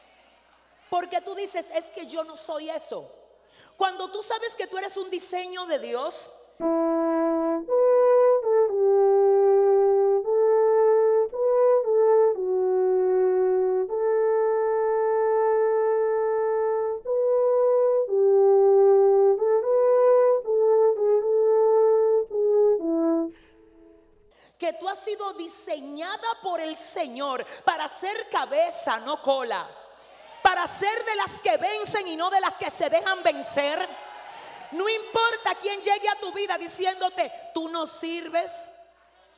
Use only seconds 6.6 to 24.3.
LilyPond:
\new Staff \with { instrumentName = "horn" } { \time 4/4 \tempo 4 = 115 e'2 b'4. a'8 | g'2. a'4~ | a'4 b'4 a'4 fis'4~ | fis'2 a'2~ |
a'1 | b'2 g'2~ | g'8 a'8 b'4. a'4 gis'8 | a'2 gis'4 e'4 | }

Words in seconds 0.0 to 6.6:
Porque tú dices, es que yo no soy eso. Cuando tú sabes que tú eres un diseño de Dios,